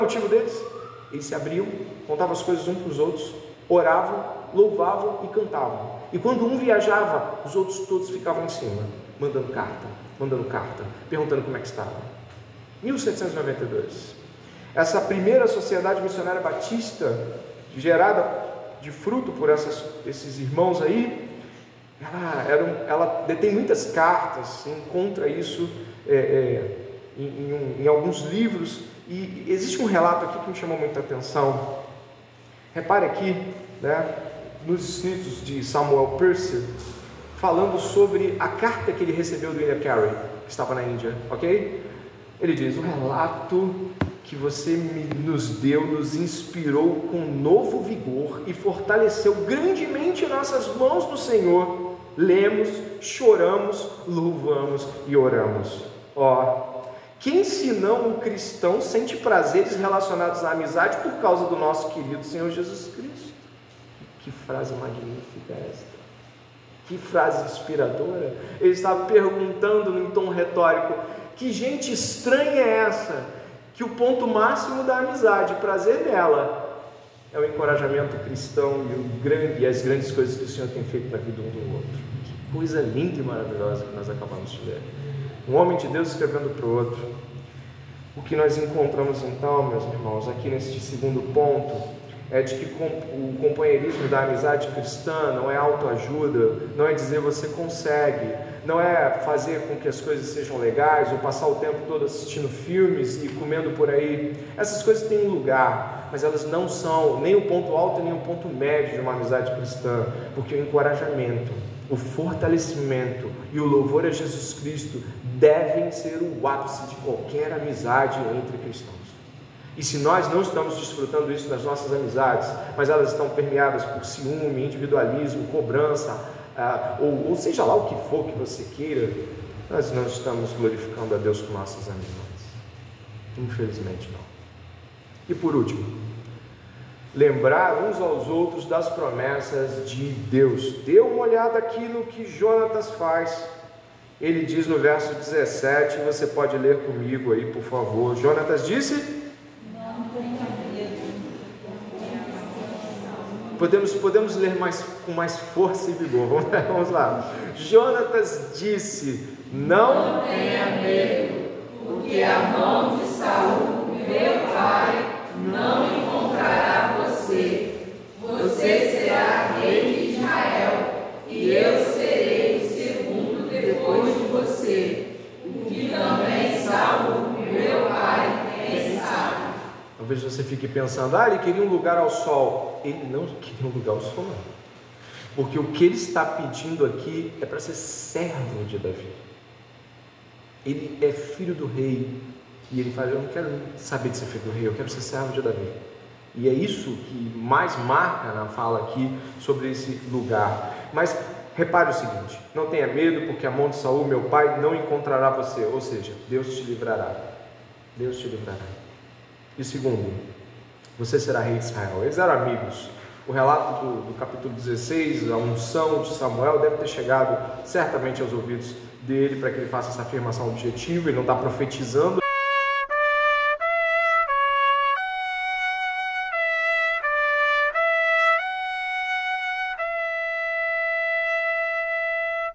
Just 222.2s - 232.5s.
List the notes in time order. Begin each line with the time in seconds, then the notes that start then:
222.20 C#5
222.89 D5
223.59 E5
224.27 C#5
224.96 F#5
226.32 E5
227.02 D5
227.74 E5
228.38 F#5
229.77 E5